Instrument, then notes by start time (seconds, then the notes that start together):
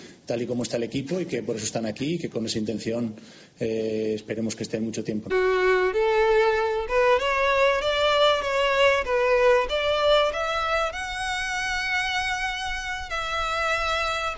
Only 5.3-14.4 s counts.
violin
5.30 F#4
5.92 A4
6.88 B4
7.19 C#5
7.81 D5
8.41 C#5
9.04 B4
9.69 D5
10.33 E5
10.92 F#5
13.09 E5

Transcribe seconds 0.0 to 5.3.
tal y como está el equipo y que por eso están aquí y que con esa intención eh, esperemos que estén mucho tiempo.